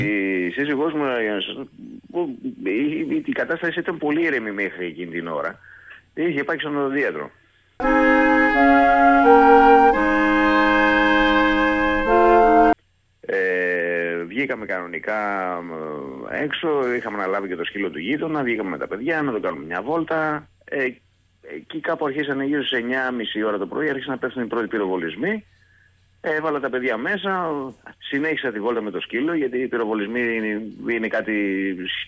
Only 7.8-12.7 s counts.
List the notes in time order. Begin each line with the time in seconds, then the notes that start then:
7.80 C4 D#4 G#4 G#5
8.53 C#4 F5
9.22 A#3 A#4 G5
9.92 G#3 D#4 C5 G#5
12.04 A3 F4 F5
12.42 D#4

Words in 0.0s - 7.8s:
Η σύζυγός μου, για να σας- που- η, η- η κατάσταση ήταν πολύ ήρεμη μέχρι εκείνη την ώρα. Είχε πάει στον οδοντίατρο.